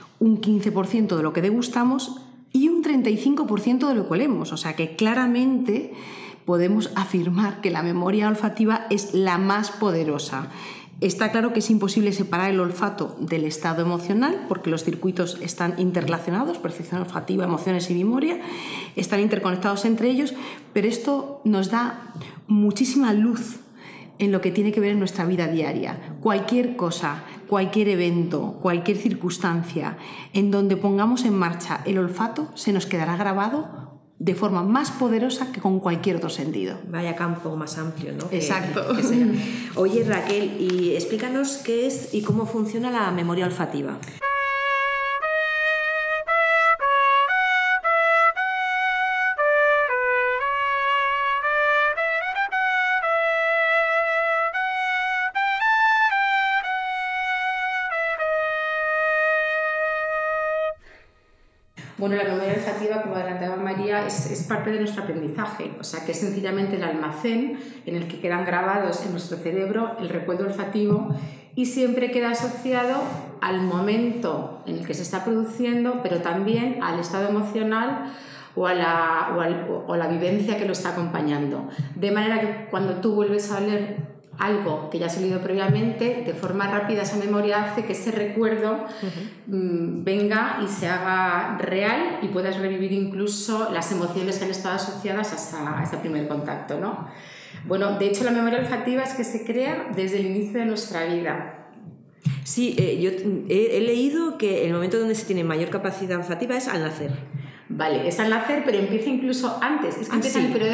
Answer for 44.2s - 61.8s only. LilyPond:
\new Staff \with { instrumentName = "trumpet" } { \time 4/4 \tempo 4 = 116 cis''2 dis''2 | e''4 cis''4 fis''4 e''4 | fis''2 d''4 b'4 | cis''2 d''4 e''8 fis''16 g''16 |
fis''4 e''2. | fis''4. g''8 a''4 g''4 | fis''2~ fis''8 e''8 dis''4~ | dis''1 | }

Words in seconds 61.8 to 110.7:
Bueno, la memoria olfativa, como adelantaba María, es, es, parte de nuestro aprendizaje, o sea que es sencillamente el almacén en el que quedan grabados en nuestro cerebro el recuerdo olfativo y siempre queda asociado al momento en el que se está produciendo, pero también al estado emocional o a, la, o, la vivencia que lo está acompañando. De manera que cuando tú vuelves a leer algo que ya has leído previamente, de forma rápida esa memoria hace que ese recuerdo mm, venga y se haga real y puedas revivir incluso las emociones que han estado asociadas a, ese primer contacto. ¿no? Bueno, de hecho la memoria olfativa es que se crea desde el inicio de nuestra vida. Sí, eh, yo he, he, leído que el momento donde se tiene mayor capacidad olfativa es al nacer. Vale, es al nacer, pero empieza incluso antes, es que ah, empieza en el periodo